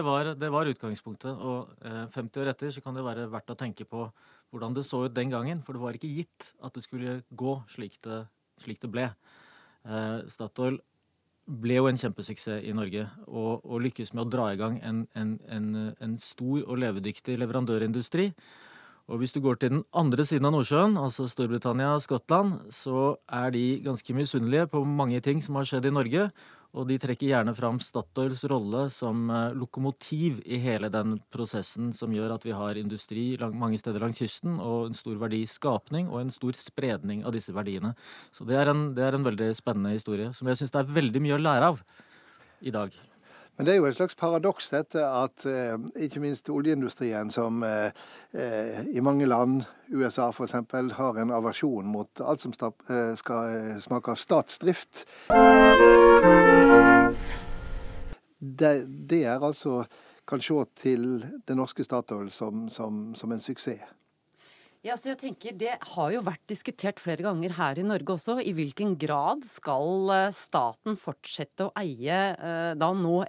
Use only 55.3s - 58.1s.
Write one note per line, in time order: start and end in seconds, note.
55.30 55.75 A3
55.30 55.75 C4
55.30 55.99 C5
55.30 55.53 F5
55.53 55.75 D#5
55.75 56.22 A#3
55.75 56.19 F4
55.75 56.21 C#5
55.99 56.20 A#4
56.19 56.67 F3
56.19 56.41 D#4
56.19 56.66 A4
56.19 56.42 C5
56.42 57.10 C#4
56.42 57.10 A#4
56.67 57.13 A#2
56.67 57.12 F4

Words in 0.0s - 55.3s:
var, det var utgangspunktet. Og eh, 50 år etter så kan det være verdt å tenke på hvordan det så ut den gangen. For det var ikke gitt at det skulle gå slik det, slik det ble. Eh, Statoil ble jo en kjempesuksess i Norge og, og lykkes med å dra i gang en, en, en, en stor og levedyktig leverandørindustri. Og hvis du går til den andre siden av Nordsjøen, altså Storbritannia og Skottland, så er de ganske misunnelige på mange ting som har skjedd i Norge. Og de trekker gjerne fram Statoils rolle som eh, lokomotiv i hele den prosessen som gjør at vi har industri mange steder langs kysten, og en stor verdiskapning og en stor spredning av disse verdiene. Så det er en, det er en veldig spennende historie som jeg syns det er veldig mye å lære av i dag. Men det er jo et slags paradoks dette at eh, ikke minst oljeindustrien, som eh, eh i mange land, USA f.eks., har en aversjon mot alt som skal smake av statsdrift,